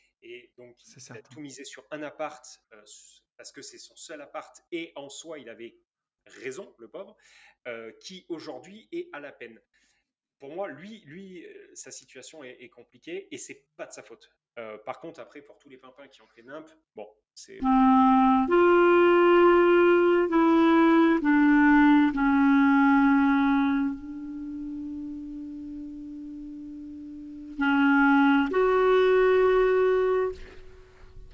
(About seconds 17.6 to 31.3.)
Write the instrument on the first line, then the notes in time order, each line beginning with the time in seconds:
clarinet
17.60 C4
18.48 F4
20.29 E4
21.21 D4
22.13 C#4
23.94 D4
27.58 C#4
28.50 F#4